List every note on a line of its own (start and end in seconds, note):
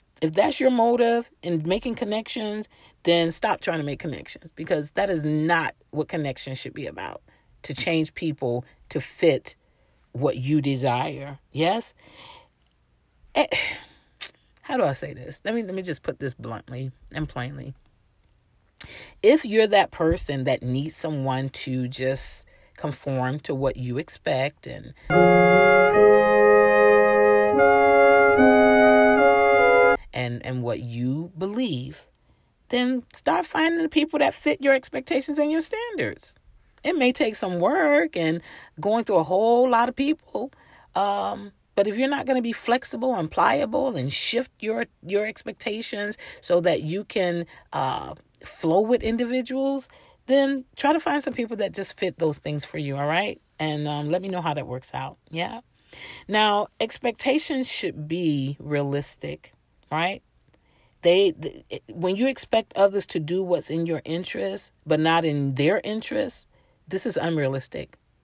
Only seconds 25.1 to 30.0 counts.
25.10 25.51 F3
25.10 29.95 G#4
25.10 25.91 C#5
25.10 25.91 F5
25.51 25.92 F#3
25.92 27.52 G#3
25.92 27.55 C5
25.92 27.54 D#5
27.52 28.33 C#4
27.52 28.36 C#5
27.52 28.36 F5
28.36 29.17 C4
28.36 29.17 D#5
28.36 29.16 F#5
29.16 29.95 C#4
29.16 29.57 C#5
29.16 29.95 F5
29.57 29.95 B4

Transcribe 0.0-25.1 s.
If that's your motive in making connections, then stop trying to make connections because that is not what connections should be about to change people to fit what you desire. Yes? Eh, how do I say this? Let me let me just put this bluntly and plainly. If you're that person that needs someone to just conform to what you expect and